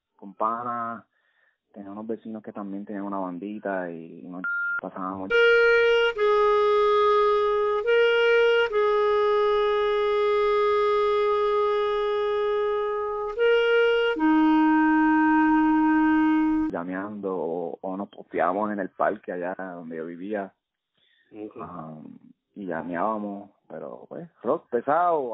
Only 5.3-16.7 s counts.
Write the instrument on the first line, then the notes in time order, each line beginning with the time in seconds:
clarinet
5.30 A#4
6.15 G#4
7.84 A#4
8.70 G#4
13.36 A#4
14.16 D#4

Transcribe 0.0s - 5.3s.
con panas, tenía unos vecinos que también tenían una bandita y nos pasábamos